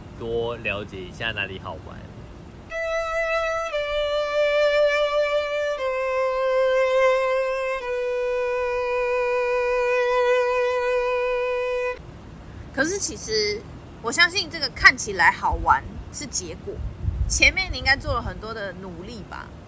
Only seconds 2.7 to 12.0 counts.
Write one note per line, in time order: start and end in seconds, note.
2.70 3.71 E5
3.71 5.78 D5
5.78 7.81 C5
7.81 11.94 B4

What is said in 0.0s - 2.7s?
多了解一下哪里好玩。